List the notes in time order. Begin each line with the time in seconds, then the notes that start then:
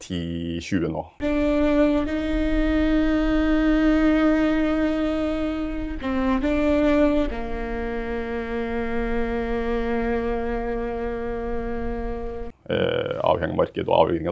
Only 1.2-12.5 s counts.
1.20 D4
2.06 D#4
6.01 C4
6.42 D4
7.30 A#3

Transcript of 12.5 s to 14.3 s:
Eh, avhengig av marked og avhengig